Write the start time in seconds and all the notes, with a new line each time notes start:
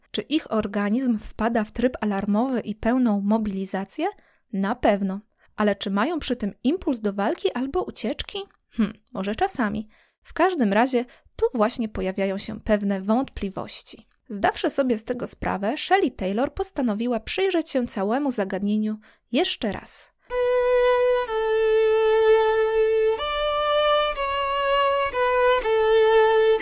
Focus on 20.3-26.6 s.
20.30 B4
21.27 A4
23.18 D5
24.15 C#5
25.12 B4
25.62 A4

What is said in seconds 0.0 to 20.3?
Czy ich organizm wpada w tryb alarmowy i pełną mobilizację? Na pewno. Ale czy mają przy tym impuls do walki albo ucieczki? Hm, może czasami. W każdym razie tu właśnie pojawiają się pewne wątpliwości. Zdawszy sobie z tego sprawę, Shelley Taylor postanowiła przyjrzeć się całemu zagadnieniu jeszcze raz.